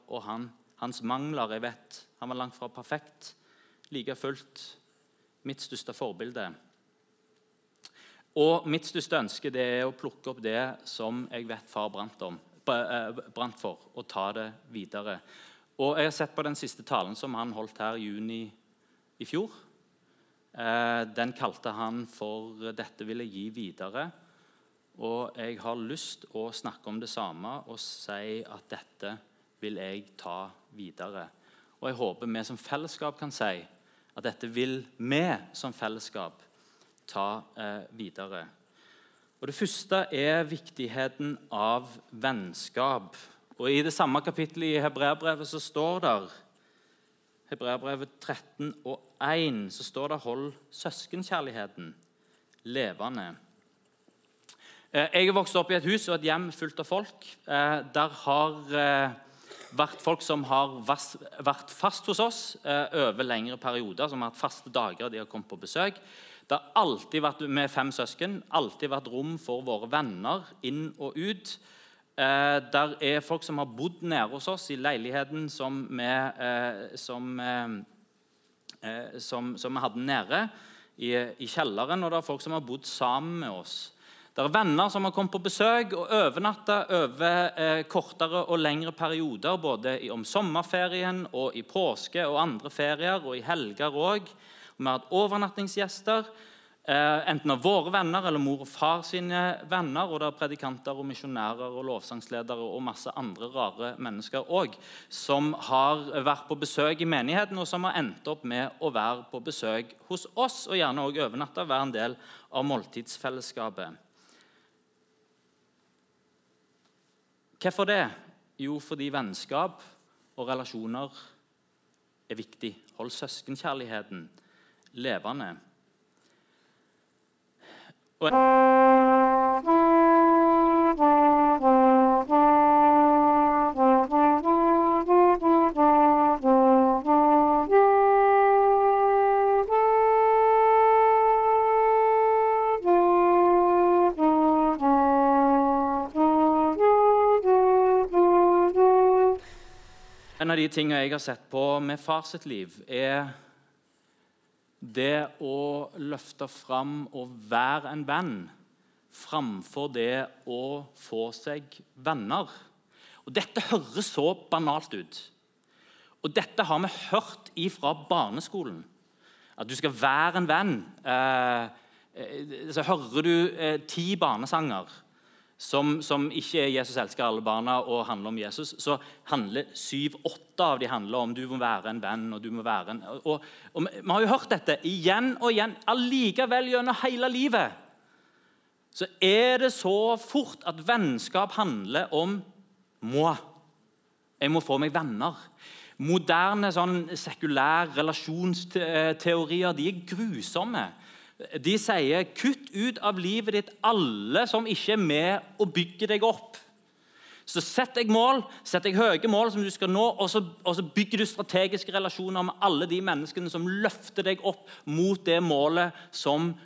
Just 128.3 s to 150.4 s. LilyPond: \new Staff \with { instrumentName = "saxophone" } { \time 4/4 \tempo 4 = 91 c'2 e'2 | d'4 c'4 d'2~ | d'16 c'8 d'8 e'4 f'8 e'8 d'8.~ | d'16 c'4 d'4 g'4.~ g'16~ |
g'4~ g'16 a'2~ a'8.~ | a'2 f'2 | dis'4 cis'2 dis'4 | gis'4 fis'4 f'4 fis'4 | }